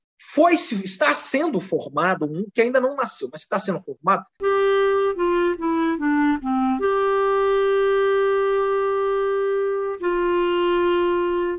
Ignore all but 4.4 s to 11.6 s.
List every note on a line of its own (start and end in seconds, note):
4.40 5.15 G4
5.15 5.55 F4
5.58 5.97 E4
5.97 6.37 D4
6.41 6.79 C4
6.79 9.99 G4
10.00 11.58 F4